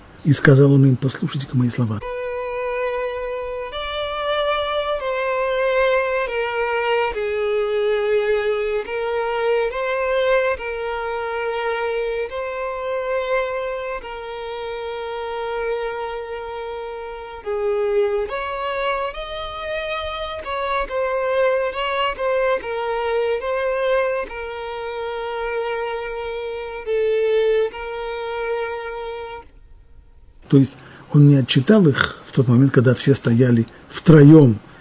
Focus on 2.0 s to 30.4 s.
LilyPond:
\new Staff \with { instrumentName = "violin" } { \time 4/4 \tempo 4 = 70 b'2 d''4. c''8~ | c''4 ais'4 gis'2 | ais'4 c''4 ais'2 | c''2 ais'2~ |
ais'2 gis'4 cis''4 | dis''4. cis''8 c''4 cis''8 c''8 | ais'4 c''4 ais'2~ | ais'4 a'4 ais'2 | }